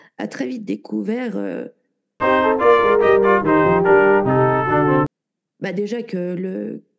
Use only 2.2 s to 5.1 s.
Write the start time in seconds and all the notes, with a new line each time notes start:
2.20 C4 D#4 G4 C5
2.42 A4
2.58 A#3 F4 A#4 D5
2.82 G#3
3.00 G3 G4 D#5
3.22 F4 D5
3.41 D#3 D#4 G4 C5
3.65 F3
3.84 G3 D4 A#4
4.24 C3 D#4 A4
4.64 D3 D4 F#4
4.86 C4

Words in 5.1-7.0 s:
bah déjà que le